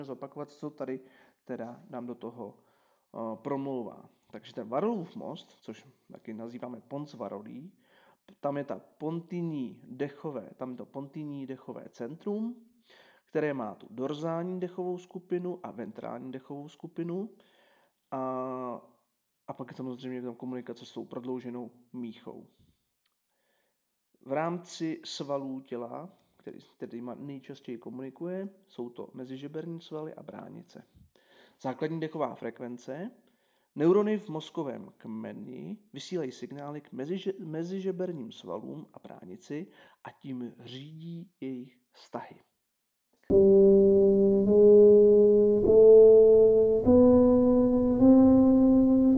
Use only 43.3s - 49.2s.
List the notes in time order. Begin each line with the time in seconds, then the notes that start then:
43.30 G3
44.46 G#3
45.65 A3
46.85 B3
47.99 C4